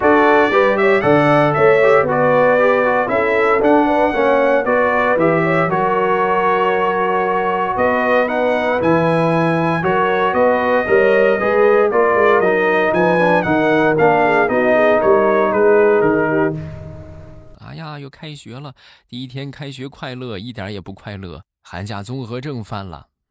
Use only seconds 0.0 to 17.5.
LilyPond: <<
  \new Staff \with { instrumentName = "trumpet" } { \time 4/4 \tempo 4 = 116 d''4. e''8 fis''4 e''4 | d''2 e''4 fis''4~ | fis''4 d''4 e''4 cis''4~ | cis''2. dis''4 |
fis''4 gis''2 cis''4 | dis''2. d''4 | dis''4 gis''4 fis''4 f''4 | dis''4 cis''4 b'4 ais'4 | }
  \new Staff \with { instrumentName = "horn" } { \time 4/4 a'4 b'8 cis''8 d''4 cis''4 | b'2 a'4. b'8 | cis''4 b'4. cis''8 ais'4~ | ais'2. b'4~ |
b'2. ais'4 | b'4 cis''4 b'4 ais'4~ | ais'4 b'4 ais'4. gis'8 | fis'8 gis'8 ais'4 gis'4. g'8 | }
  \new Staff \with { instrumentName = "trombone" } { \time 4/4 fis'4 g'4 a'4. g'8 | fis'4 g'8 fis'8 e'4 d'4 | cis'4 fis'4 g'4 fis'4~ | fis'1 |
dis'4 e'2 fis'4~ | fis'4 ais'4 gis'4 f'4 | dis'4. d'8 dis'4 d'4 | dis'1 | }
  \new Staff \with { instrumentName = "tuba" } { \time 4/4 d'4 g4 d4 a4 | b2 cis'4 d'4 | ais4 b4 e4 fis4~ | fis2. b4~ |
b4 e2 fis4 | b4 g4 gis4 ais8 gis8 | fis4 f4 dis4 ais4 | b4 g4 gis4 dis4 | }
>>